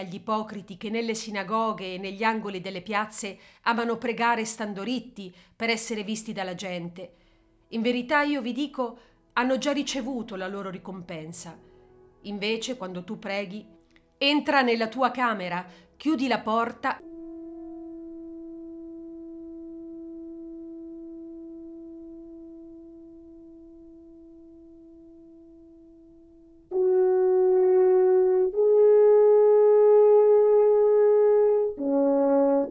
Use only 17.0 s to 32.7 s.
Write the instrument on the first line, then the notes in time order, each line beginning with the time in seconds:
horn
17.00 E4
26.71 F#4
28.53 G#4
31.77 C#4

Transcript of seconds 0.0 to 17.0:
agli ipocriti che nelle sinagoghe e negli angoli delle piazze amano pregare stando ritti per essere visti dalla gente. In verità io vi dico, hanno già ricevuto la loro ricompensa. Invece, quando tu preghi, entra nella tua camera, chiudi la porta